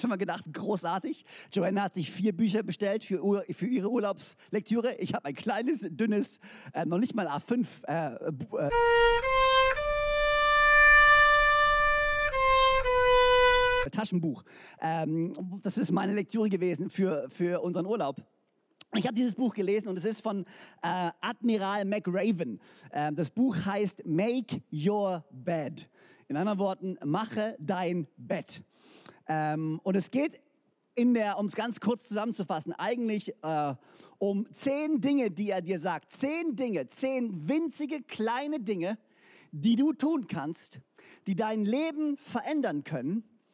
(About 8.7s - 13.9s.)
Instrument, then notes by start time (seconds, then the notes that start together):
oboe
8.70 A#4
9.22 C5
9.75 D5
12.31 C5
12.84 B4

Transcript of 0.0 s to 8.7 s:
schon mal gedacht, großartig. Joanna hat sich vier Bücher bestellt für, Ur für ihre Urlaubslektüre. Ich habe ein kleines, dünnes, äh, noch nicht mal A5 äh,